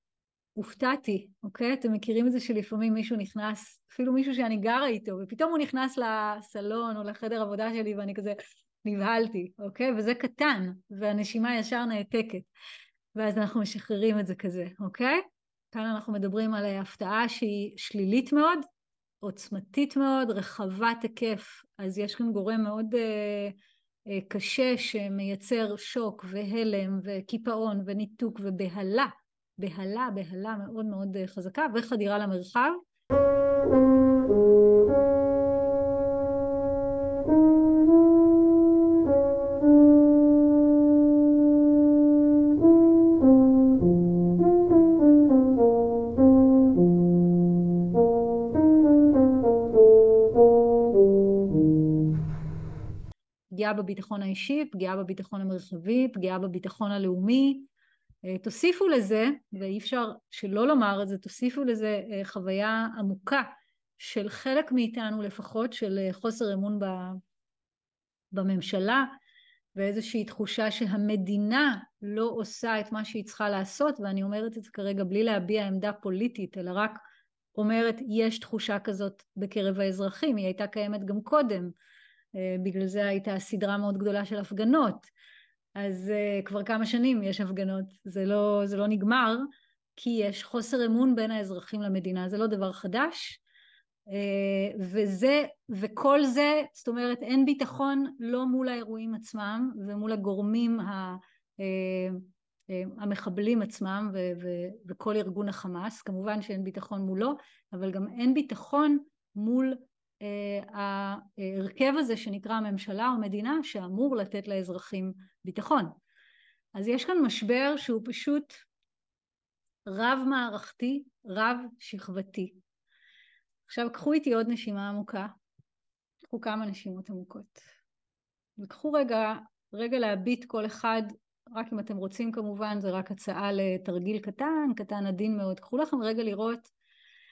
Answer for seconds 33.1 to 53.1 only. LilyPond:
\new Staff \with { instrumentName = "tuba" } { \time 4/4 \tempo 4 = 101 cis'4 c'4 gis4 cis'4~ | cis'2. dis'4 | e'2 cis'4 d'4~ | d'1 |
e'4 c'4 f4 f'8 e'8 | d'8 c'8 ais4 c'4 f4~ | f4 ais4 dis'8 d'8 c'8 ais8 | a4 ais4 g4 dis4 | }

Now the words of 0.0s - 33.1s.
הופתעתי, אוקיי? אתם מכירים את זה שלפעמים מישהו נכנס, אפילו מישהו שאני גרה איתו, ופתאום הוא נכנס לסלון או לחדר עבודה שלי ואני כזה נבהלתי, אוקיי? וזה קטן, והנשימה ישר נעתקת, ואז אנחנו משחררים את זה כזה, אוקיי? כאן אנחנו מדברים על הפתעה שהיא שלילית מאוד, עוצמתית מאוד, רחבת היקף, אז יש כאן גורם מאוד... Uh, אה, קשה שמייצר שוק והלם וקיפאון וניתוק ובהלה, בהלה, בהלה מאוד מאוד אה, חזקה וחדירה למרחב,